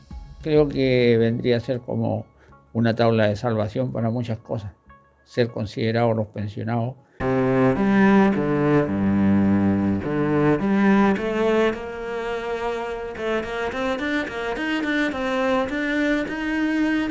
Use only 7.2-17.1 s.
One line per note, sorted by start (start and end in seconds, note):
7.20 7.76 C3
7.76 8.32 G3
8.35 8.87 D3
8.87 10.00 G2
10.04 10.59 D3
10.59 11.16 G3
11.17 11.73 A3
11.73 13.15 A#3
13.17 13.43 A3
13.43 13.71 A#3
13.72 13.99 C4
13.99 14.27 D4
14.28 14.56 A#3
14.56 14.83 D#4
14.83 15.11 D4
15.11 15.68 C4
15.69 16.25 D4
16.27 17.10 D#4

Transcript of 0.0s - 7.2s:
creo que vendría a ser como una tabla de salvación para muchas cosas. Ser considerados los pensionados